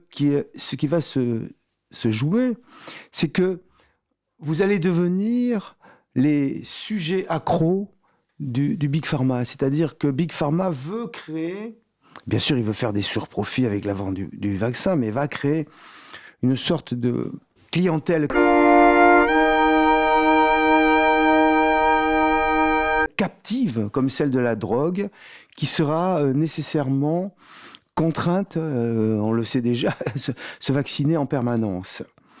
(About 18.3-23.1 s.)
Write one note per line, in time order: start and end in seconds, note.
18.30 19.27 D4
18.30 19.25 F4
18.30 23.06 A#4
18.30 19.27 F5
19.27 23.06 D#4
19.27 23.06 G5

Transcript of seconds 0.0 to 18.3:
qui, va se, jouer, c'est que vous allez devenir les sujets accros du, du Big Pharma. C'est-à-dire que Big Pharma veut créer, bien sûr, il veut faire des surprofits avec la vente du, du vaccin, mais va créer une sorte de clientèle